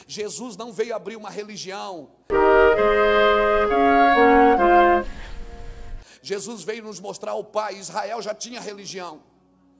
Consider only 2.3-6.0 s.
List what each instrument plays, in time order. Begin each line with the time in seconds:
2.30 bassoon D#3, clarinet G4, oboe A#4, flute D#5
2.72 bassoon G#3, clarinet G#4, oboe C5
3.69 bassoon C#4, oboe C#5, flute F5
4.14 bassoon A#3, clarinet C#4, flute F#5
4.56 bassoon G#3, clarinet F4, oboe C5, flute F5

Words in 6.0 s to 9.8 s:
Jesus veio nos mostrar o Pai. Israel já tinha religião.